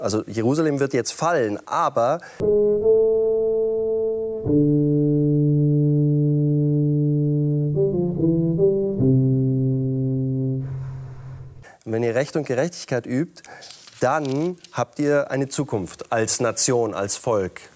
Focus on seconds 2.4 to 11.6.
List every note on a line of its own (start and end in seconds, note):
2.40 2.81 G#3
2.81 4.45 A3
4.45 7.74 D3
7.74 7.92 G3
7.92 8.13 F3
8.18 8.57 E3
8.57 8.98 G3
8.98 10.63 C3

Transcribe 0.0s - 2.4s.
Also Jerusalem wird jetzt fallen, aber